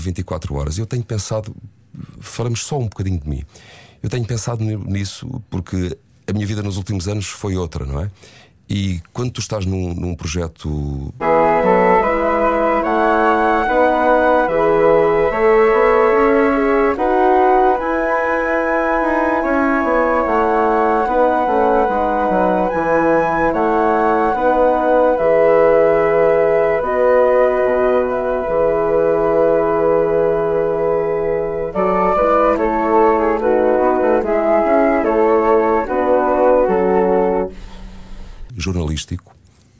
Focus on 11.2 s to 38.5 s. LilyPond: <<
  \new Staff \with { instrumentName = "flute" } { \time 4/4 \tempo 4 = 73 e''2 fis''2 | e''2. fis''4 | gis''2. fis''4~ | fis''2 gis''4 fis''4~ |
fis''4 e''2 dis''4~ | dis''8 e''2.~ e''8~ | e''4 d''4 cis''4 b'4 | e''4 cis''4 b'4 a'4 | }
  \new Staff \with { instrumentName = "flute" } { \time 4/4 gis'8 a'8 b'4 cis''4 b'4~ | b'4 cis''2 b'4~ | b'2 cis''2 | b'2. cis''4 |
b'1~ | b'1~ | b'4 a'8 b'8 a'8. gis'16 fis'4 | gis'4 a'4 fis'2 | }
  \new Staff \with { instrumentName = "horn" } { \time 4/4 b4 e'2 dis'4 | gis'4 a'4. gis'8 fis'4 | e'1 | dis'8 cis'8 dis'4 e'2 |
dis'4 gis'2 fis'4~ | fis'4 gis'2.~ | gis'4 fis'8 e'4. dis'4 | e'2 d'4 cis'4 | }
  \new Staff \with { instrumentName = "bassoon" } { \time 4/4 e8 fis8 gis4 a4 b4 | e4 a8 b8 cis'4 dis'4 | e'4. dis'8 cis'8 b8 a4 | b8 a8 gis8 fis8 e4 a4 |
b4 e2 b4 | b,4 e2.~ | e4 fis8 gis8 a4. b16 a16 | gis8 cis'8 a4 b4 fis4 | }
>>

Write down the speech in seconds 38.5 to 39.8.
jornalístico